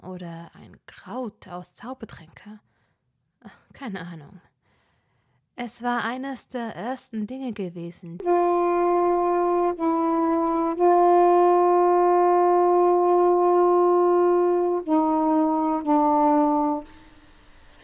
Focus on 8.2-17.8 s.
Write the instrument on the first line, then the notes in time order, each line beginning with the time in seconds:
saxophone
8.20 F4
9.74 E4
10.74 F4
14.83 D#4
15.82 D4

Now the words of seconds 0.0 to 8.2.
oder ein Kraut aus Zaubertränke. Keine Ahnung. Es war eines der ersten Dinge gewesen,